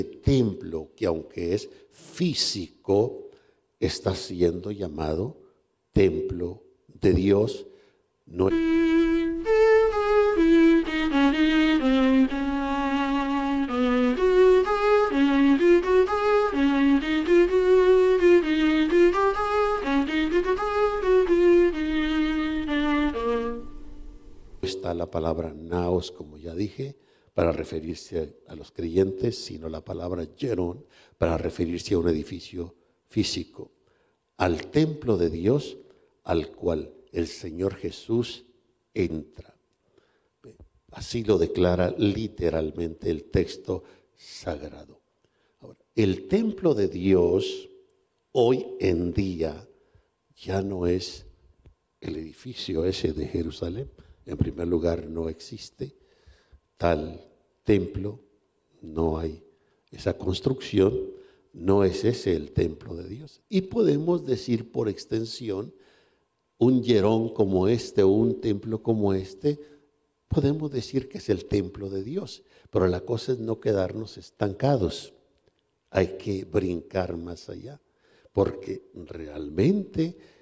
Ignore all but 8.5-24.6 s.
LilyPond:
\new Staff \with { instrumentName = "viola" } { \time 4/4 \tempo 4 = 127 e'2 a'4 gis'4 | e'4 dis'8 cis'8 dis'4 c'4 | cis'2. b4 | fis'4 gis'4 cis'4 f'8 fis'8 |
gis'4 cis'4 dis'8 f'8 fis'4~ | fis'8 f'8 dis'4 f'8 g'8 gis'4 | cis'8 dis'8 f'16 fis'16 gis'4 fis'8 f'4 | dis'2 d'4 ais4 | }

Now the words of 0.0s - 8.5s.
templo que aunque es físico, está siendo llamado templo de Dios. No